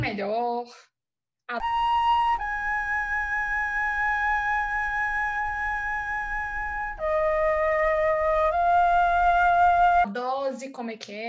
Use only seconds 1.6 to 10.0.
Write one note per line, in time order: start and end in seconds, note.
1.60 2.37 A#5
2.38 6.98 G#5
6.98 8.51 D#5
8.51 10.04 F5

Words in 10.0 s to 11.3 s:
dose, como é que é?